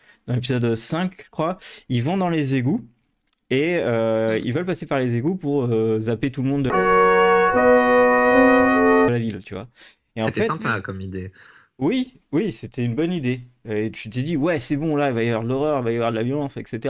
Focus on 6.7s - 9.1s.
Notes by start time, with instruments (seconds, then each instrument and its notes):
6.70 tuba F#3, trombone F#4, horn A#4, trumpet C#5
7.50 tuba B3, horn B4, trumpet D#5
8.32 tuba C4
8.72 horn A4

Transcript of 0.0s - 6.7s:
dans l'épisode 5, je crois, ils vont dans les égouts et euh, ils veulent passer par les égouts pour euh, zapper tout le monde de